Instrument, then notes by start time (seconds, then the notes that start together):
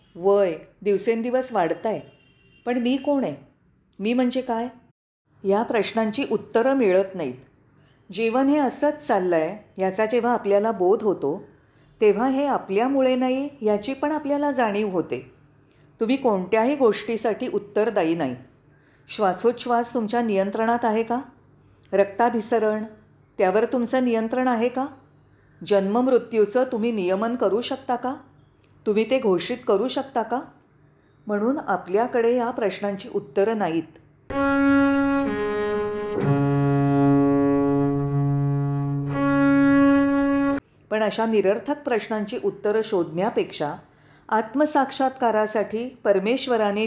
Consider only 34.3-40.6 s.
double bass
34.30 C#4
35.25 G#3
36.23 C#3
39.13 C#4